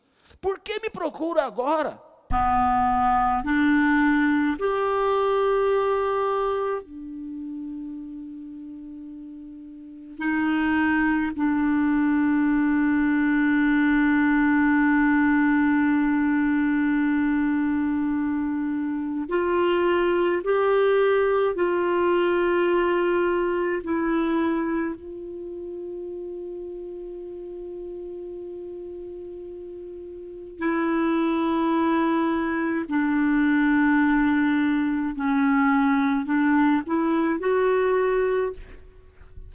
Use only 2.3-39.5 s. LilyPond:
\new Staff \with { instrumentName = "clarinet" } { \time 4/4 \tempo 4 = 53 b4 d'4 g'2 | d'2. dis'4 | d'1~ | d'2. f'4 |
g'4 f'2 e'4 | f'1~ | f'4 e'2 d'4~ | d'4 cis'4 d'8 e'8 fis'4 | }